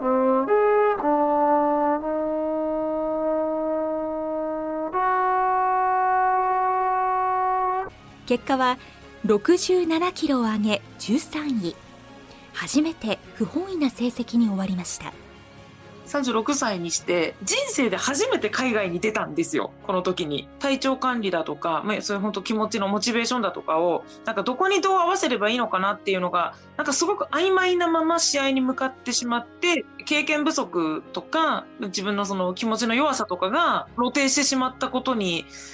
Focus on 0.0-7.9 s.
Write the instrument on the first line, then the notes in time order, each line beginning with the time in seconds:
trombone
0.00 C4
0.47 G#4
1.01 D4
1.99 D#4
4.92 F#4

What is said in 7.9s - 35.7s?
結果は 67キロを上げ13位。初めて不本意な成績に終わりました。36歳にして人生で初めて海外に出たんですよ。この時に。体調管理だとか、まあ、そういう本当気持ちのモチベーションだとかを、なんかどこにどう合わせればいいのかなっていうのが、なんかすごく曖昧なまま試合に向かってしまって、経験不足とか、自分のその気持ちの弱さとかが露呈してしまったことに、